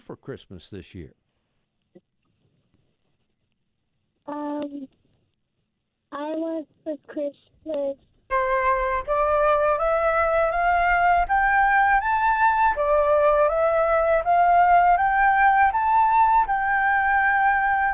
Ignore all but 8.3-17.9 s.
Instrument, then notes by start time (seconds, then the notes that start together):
flute
8.30 C5
9.06 D5
9.78 E5
10.51 F5
11.28 G5
12.00 A5
12.75 D5
13.49 E5
14.24 F5
14.97 G5
15.72 A5
16.46 G5